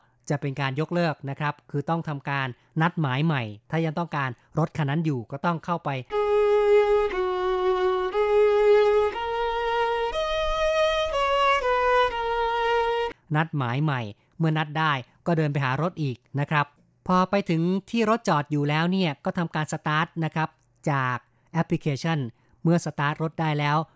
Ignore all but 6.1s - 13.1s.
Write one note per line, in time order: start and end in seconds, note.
6.10 7.10 G#4
7.12 8.11 F#4
8.11 9.11 G#4
9.13 10.12 A#4
10.12 11.12 D#5
11.12 11.61 C#5
11.61 12.10 B4
12.10 13.10 A#4